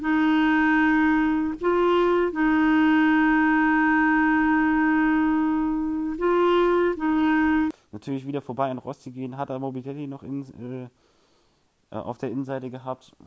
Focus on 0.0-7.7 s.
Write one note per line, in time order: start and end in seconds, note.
0.00 1.54 D#4
1.60 2.32 F4
2.32 6.16 D#4
6.18 6.95 F4
6.96 7.71 D#4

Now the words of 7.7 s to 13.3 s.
Natürlich wieder vorbei an Rossi gehen, hat er Morbidelli noch in, äh, äh, auf der Innenseite gehabt.